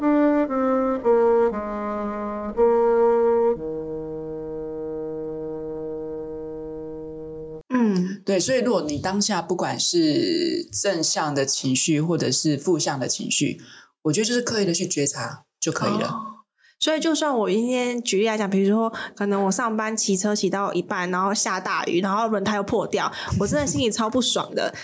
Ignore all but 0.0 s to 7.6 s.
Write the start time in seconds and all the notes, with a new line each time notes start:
0.00 D4
0.48 C4
1.03 A#3
1.51 G#3
2.56 A#3
3.55 D#3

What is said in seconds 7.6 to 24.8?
嗯，对，所以如果你当下不管是正向的情绪，或者是负向的情绪。我觉得就是刻意的去觉察就可以了。哦，所以就算我今天举例来讲，比如说可能我上班骑车骑到一半，然后下大雨，然后轮胎又破掉，我真的心里超不爽的。